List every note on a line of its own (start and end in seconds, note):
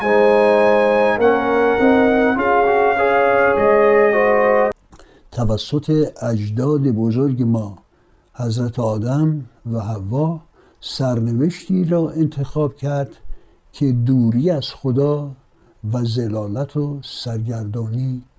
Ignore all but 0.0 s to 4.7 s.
0.00 1.17 G#3
0.00 1.20 D#4
0.00 1.17 C5
0.00 1.18 G#5
1.17 1.76 A#3
1.17 1.79 C#4
1.17 2.34 A#4
1.17 2.38 F#5
1.79 2.35 C4
1.79 2.35 D#4
2.35 3.53 C#4
2.35 2.64 F4
2.35 2.95 G#4
2.35 3.56 F5
2.66 2.95 F#4
2.97 4.12 G#4
2.97 4.12 C#5
3.56 4.72 G#3
3.56 4.72 D#5
4.12 4.71 F#4
4.12 4.71 C5